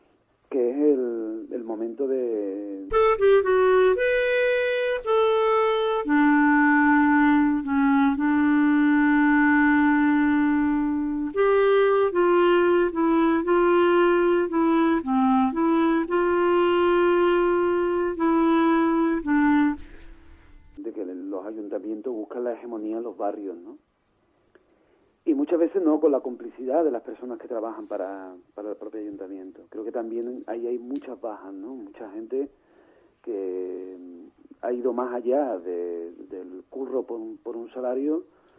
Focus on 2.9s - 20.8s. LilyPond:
\new Staff \with { instrumentName = "clarinet" } { \time 4/4 \tempo 4 = 114 a'8 g'8 fis'4 b'2 | a'2 d'2~ | d'4 cis'4 d'2~ | d'1 |
g'4. f'4. e'4 | f'2 e'4 c'4 | e'4 f'2.~ | f'4 e'2 d'4 | }